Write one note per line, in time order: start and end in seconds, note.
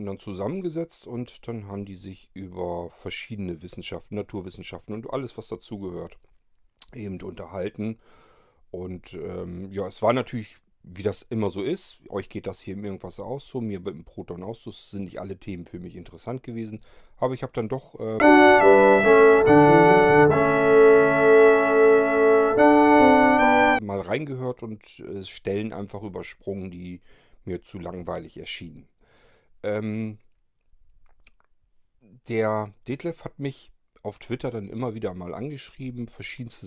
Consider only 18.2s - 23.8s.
18.20 19.03 D4
18.20 18.61 D4
18.20 18.62 F#4
18.20 18.60 F#5
18.60 19.02 G3
18.60 19.03 B4
18.60 19.43 E5
19.03 19.44 A3
19.03 19.45 C#4
19.03 23.39 A4
19.46 19.66 D3
19.46 20.29 D4
19.46 20.28 F#5
19.66 19.87 E3
19.87 20.08 F#3
20.08 20.28 D3
20.28 22.55 A3
20.28 22.56 C#4
20.28 22.57 E5
22.56 23.79 D4
22.56 22.98 D4
22.56 23.39 F#5
22.99 23.39 C4
23.39 23.79 B3
23.39 23.79 B4
23.39 23.79 G5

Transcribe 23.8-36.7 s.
mal reingehört und äh, Stellen einfach übersprungen, die mir zu langweilig erschienen. Ähm, der Detlef hat mich auf Twitter dann immer wieder mal angeschrieben, verschiedenste